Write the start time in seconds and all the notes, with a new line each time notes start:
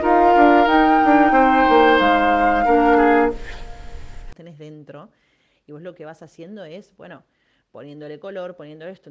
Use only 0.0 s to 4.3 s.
0.00 D#4 F4 A#4 F5
0.35 D4
0.66 D#4 G5
1.04 D4
1.31 C4 C5
1.69 A#3
1.98 G#3 F5
2.65 A#3 D4 A#4
2.97 G#4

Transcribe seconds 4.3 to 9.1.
tenés dentro. Y vos lo que vas haciendo es, bueno, poniéndole color, poniéndole esto.